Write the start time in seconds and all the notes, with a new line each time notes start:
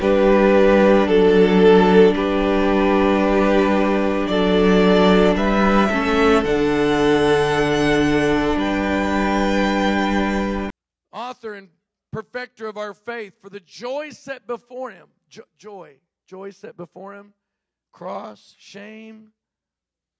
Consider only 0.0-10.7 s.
0.00 G3 D4 G4 B4
1.07 F#3 A4
2.12 G3 G4 B4
4.27 F#3 A4 D5
5.35 G3 B4 E5
5.89 A3 C#4 A4
6.44 D3 D4 F#5
8.55 G3 B4 G5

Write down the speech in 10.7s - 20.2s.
author and perfecter of our faith, for the joy set before him. Jo- joy, joy set before him, cross, shame,